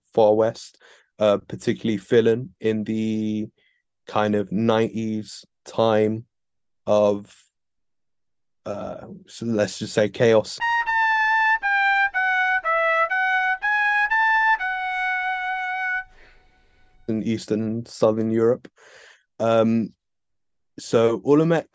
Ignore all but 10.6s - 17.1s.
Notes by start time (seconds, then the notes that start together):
10.60 A#5
10.86 A5
11.61 G5
12.13 F#5
12.63 E5
13.09 F#5
13.61 G#5
14.09 A5
14.58 F#5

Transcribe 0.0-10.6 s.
far west, uh, particularly Filan in the kind of nineties time of uh, so let's just say chaos